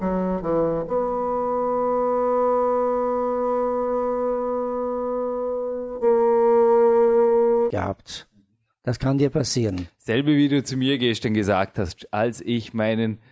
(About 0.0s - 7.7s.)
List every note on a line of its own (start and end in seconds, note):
0.00 0.41 F#3
0.41 0.84 E3
0.87 6.00 B3
6.00 7.70 A#3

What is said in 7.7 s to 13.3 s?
gehabt. Das kann dir passieren. Selbe wie du zu mir gestern gesagt hast, als ich meinen